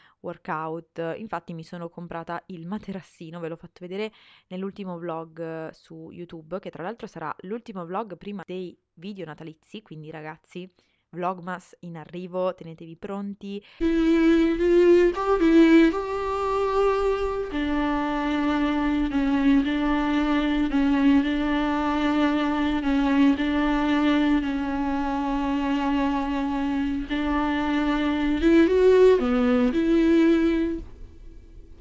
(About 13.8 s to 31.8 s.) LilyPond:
\new Staff \with { instrumentName = "viola" } { \time 4/4 \tempo 4 = 113 e'4. f'4 g'8 e'4 | g'2. d'4~ | d'2 cis'4 d'4~ | d'4 cis'4 d'2~ |
d'4 cis'4 d'2 | cis'1~ | cis'4 d'2~ d'8 e'8 | fis'4 b4 e'2 | }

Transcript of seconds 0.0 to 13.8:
workout. Infatti mi sono comprata il materassino, ve l'ho fatto vedere nell'ultimo vlog su YouTube, che tra l'altro sarà l'ultimo vlog prima dei video natalizi, quindi ragazzi Vlogmas in arrivo, tenetevi pronti